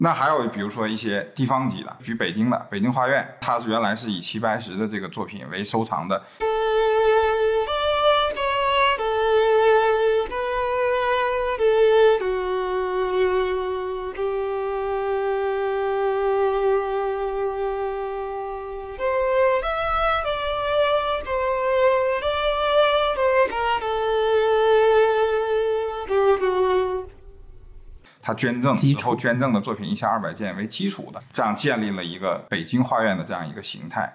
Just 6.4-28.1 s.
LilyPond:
\new Staff \with { instrumentName = "violin" } { \time 4/4 \tempo 4 = 93 a'2 d''4 cis''4 | a'2 b'2 | a'4 fis'2. | g'1~ |
g'2.~ g'8 c''8~ | c''8 e''4 d''4. c''4~ | c''8 d''4. c''8 ais'8 a'4~ | a'2~ a'8 g'8 fis'4 | }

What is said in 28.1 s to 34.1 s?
他捐赠之后捐赠的作品一千二百件为基础的，这样建立了一个北京画院的这样一个形态。